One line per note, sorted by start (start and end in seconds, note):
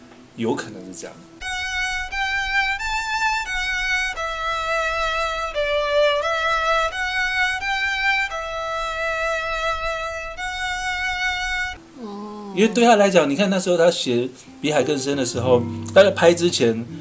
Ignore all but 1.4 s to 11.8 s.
1.41 2.10 F#5
2.11 2.79 G5
2.79 3.45 A5
3.45 4.14 F#5
4.16 5.53 E5
5.54 6.22 D5
6.22 6.90 E5
6.91 7.60 F#5
7.60 8.29 G5
8.30 10.37 E5
10.37 11.74 F#5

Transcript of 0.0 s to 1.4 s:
有可能是这样，